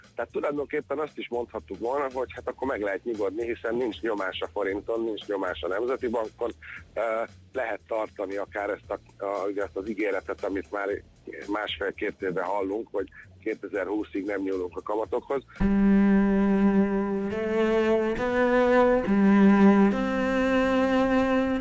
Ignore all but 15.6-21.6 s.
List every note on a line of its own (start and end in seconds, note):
15.60 17.30 G3
17.30 18.16 A3
18.17 19.03 B3
19.06 19.92 G3
19.92 21.60 C4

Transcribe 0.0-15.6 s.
Tehát tulajdonképpen azt is mondhattuk volna, hogy hát akkor meg lehet nyugodni, hiszen nincs nyomás a forinton, nincs nyomás a Nemzeti Bankon, eh, lehet tartani akár ezt, a, a, ugye ezt az ígéretet, amit már másfél-két éve hallunk, hogy 2020-ig nem nyúlunk a kamatokhoz.